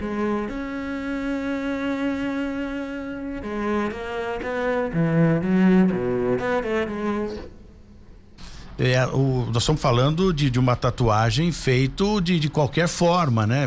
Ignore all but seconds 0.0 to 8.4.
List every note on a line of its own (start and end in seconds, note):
0.00 0.48 G#3
0.48 3.42 C#4
3.42 3.91 G#3
3.91 4.40 A#3
4.42 4.91 B3
4.93 5.41 E3
5.41 5.90 F#3
5.91 6.39 B2
6.39 6.63 B3
6.63 6.87 A3
6.87 7.36 G#3